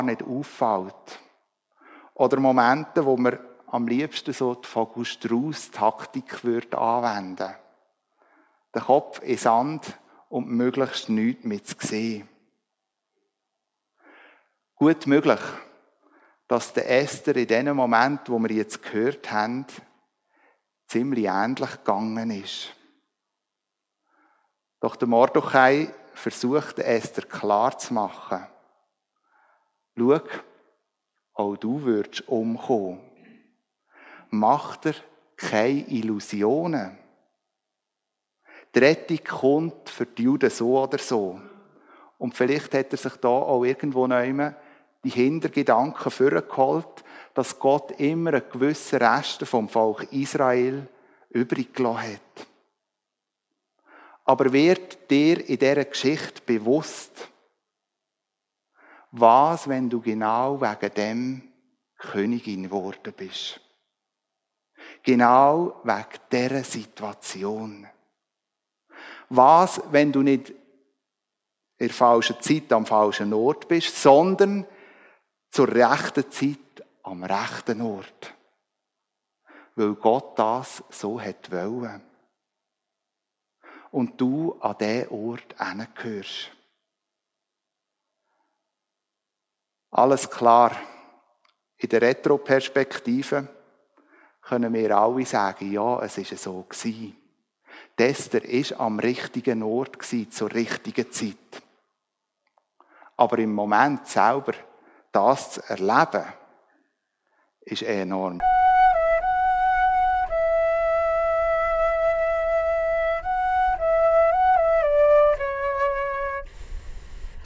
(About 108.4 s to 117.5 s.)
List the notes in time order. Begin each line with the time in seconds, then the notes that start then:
108.40 F#5
108.93 E5
109.20 F#5
110.28 E5
113.22 F#5
113.78 E5
114.31 F#5
114.56 E5
114.82 D5
115.38 C#5